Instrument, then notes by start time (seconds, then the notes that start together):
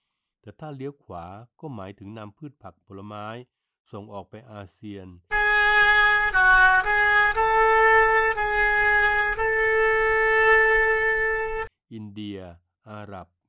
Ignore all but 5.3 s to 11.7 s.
oboe
5.30 G#4
6.32 F#4
6.83 G#4
7.35 A4
8.35 G#4
9.37 A4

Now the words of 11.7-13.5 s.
อินเดียอาหรับ